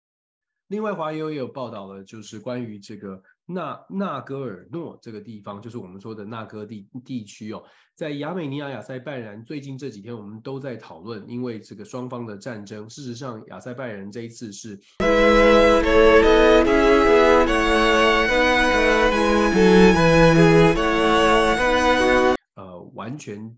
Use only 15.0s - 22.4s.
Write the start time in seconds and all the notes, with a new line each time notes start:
15.00 G#3 E4 B4 E5
15.81 A3 A4 C#5
16.22 B3 D#5
16.65 C#4 G#4 E5
17.06 B3
17.46 A3 C#5 F#5
18.28 B3 D#4 B4
18.72 A3
19.10 G#3 E4 G#5
19.53 F#3 A4
19.94 E3 B4
20.36 G#4
20.75 A3 C#5 F#5
21.57 B3 D#4 B4
21.99 F#4